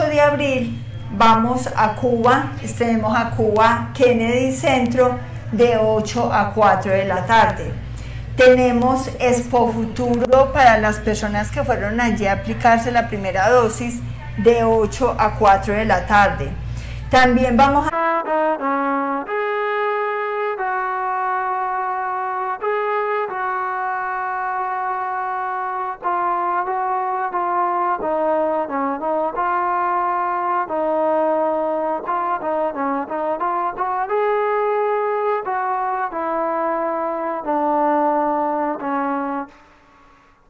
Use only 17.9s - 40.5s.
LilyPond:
\new Staff \with { instrumentName = "trombone" } { \time 4/4 \tempo 4 = 89 e'8 dis'8 cis'4 gis'2 | fis'2. gis'4 | fis'1 | f'4 fis'4 f'4 dis'4 |
cis'8 dis'8 f'2 dis'4~ | dis'4 f'8 dis'8 cis'8 dis'8 f'8 fis'8 | gis'2 fis'4 e'4~ | e'4 d'2 cis'4 | }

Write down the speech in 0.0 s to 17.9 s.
de abril vamos a Cuba, tenemos a Cuba Kennedy Centro de 8 a 4 de la tarde. Tenemos Expo Futuro para las personas que fueron allí a aplicarse la primera dosis de 8 a 4 de la tarde. También vamos